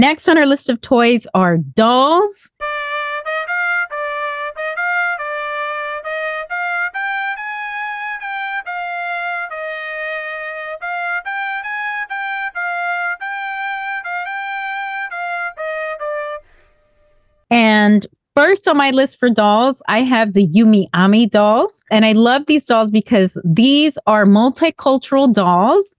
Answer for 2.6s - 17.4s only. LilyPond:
\new Staff \with { instrumentName = "trumpet" } { \time 4/4 \tempo 4 = 139 d''4. dis''8 f''4 d''4~ | d''8 dis''8 f''4 d''2 | dis''4 f''4 g''4 gis''4~ | gis''4 g''4 f''2 |
dis''2. f''4 | g''4 gis''4 g''4 f''4~ | f''8 g''2 f''8 g''4~ | g''4 f''4 dis''4 d''4 | }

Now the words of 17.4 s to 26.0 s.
And First on my list for dolls, I have the Yumi Ami dolls. And I love these dolls because these are multicultural dolls.